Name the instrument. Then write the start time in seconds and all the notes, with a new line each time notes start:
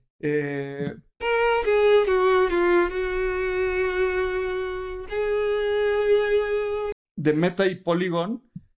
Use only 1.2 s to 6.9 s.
violin
1.20 A#4
1.64 G#4
2.07 F#4
2.49 F4
2.90 F#4
5.09 G#4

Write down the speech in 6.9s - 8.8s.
de Meta y Polygon.